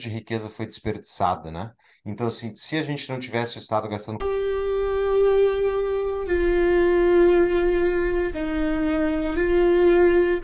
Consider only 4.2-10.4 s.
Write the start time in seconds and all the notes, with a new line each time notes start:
4.20 G4
6.26 F4
8.33 D#4
9.36 F4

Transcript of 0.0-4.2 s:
de riqueza foi desperdiçada, né? Então, assim, se a gente não tivesse o Estado gastando